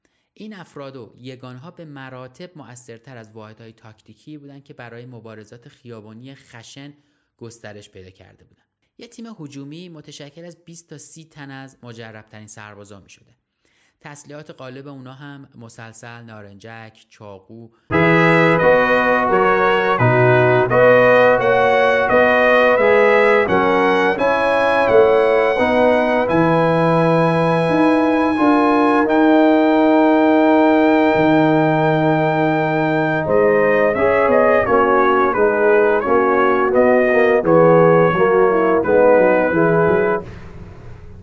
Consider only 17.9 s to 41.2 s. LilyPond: <<
  \new Staff \with { instrumentName = "trumpet" } { \time 4/4 \tempo 4 = 86 e''4 dis''4 cis''4 b'4 | dis''4 fis''4 dis''4 e''4 | fis''4 gis''4 fis''2 | gis''1 |
g''1~ | g''2 dis''4 e''8 dis''8 | cis''4 b'4 cis''4 dis''4 | cis''2 b'2 | }
  \new Staff \with { instrumentName = "horn" } { \time 4/4 b'2 ais'4 fis'4 | b'4 cis''4 b'2 | ais'4 cis''2 b'4~ | b'2. ais'4~ |
ais'1~ | ais'2 c''4 cis''4 | fis'4 gis'4 fis'2 | gis'4 fis'8 e'8 dis'4 gis'4 | }
  \new Staff \with { instrumentName = "trombone" } { \time 4/4 gis'4 fis'2 dis'4 | fis'2. gis'4 | cis'4 e'2 dis'4 | e'2. f'4 |
dis'1~ | dis'2. gis'4 | cis'4 dis'4 cis'4 b8 ais8 | b4 ais4 b4 e'4 | }
  \new Staff \with { instrumentName = "tuba" } { \time 4/4 e4 b4 fis4 b,4 | b4 ais4 b4 gis4 | fis4 cis'4 a4 b4 | e2 dis'4 d'4 |
dis'2. dis4~ | dis2 gis4 cis'8 b8 | ais4 gis4 ais4 b4 | e4 fis4 gis8 fis8 e8 fis8 | }
>>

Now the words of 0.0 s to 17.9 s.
این افراد و یگانها به مراتب مؤثرتر از واحدهای تاکتیکی بودند که برای مبارزات خیابانی خشن گسترش پیدا کرده بودند یه تیم هجومی متشکل از 20 تا 30 تن از مجربترین سربازا می شده. تسلیحات غالب اونا هم مسلسل، نارنجک، چاقو